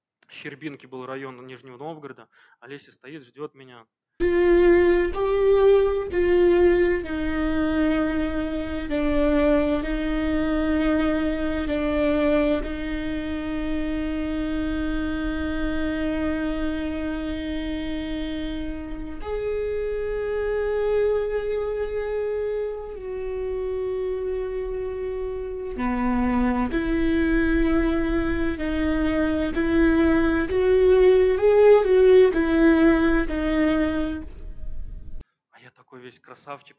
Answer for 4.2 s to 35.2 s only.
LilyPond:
\new Staff \with { instrumentName = "viola" } { \time 4/4 \tempo 4 = 64 f'4 g'4 f'4 dis'4~ | dis'4 d'4 dis'2 | d'4 dis'2.~ | dis'1 |
gis'1 | fis'2. b4 | e'2 dis'4 e'4 | fis'4 gis'8 fis'8 e'4 dis'4 | }